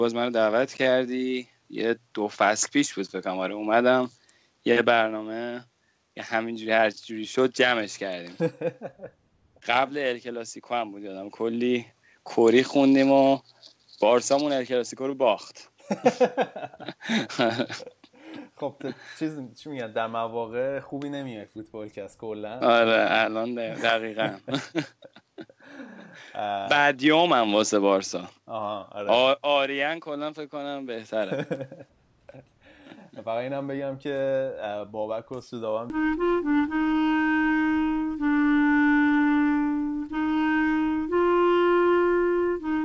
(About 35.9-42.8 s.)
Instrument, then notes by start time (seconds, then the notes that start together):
clarinet
35.90 D#4
36.17 F4
36.42 D4
36.67 D#4
38.17 D4
40.10 D#4
41.08 F4
42.59 D#4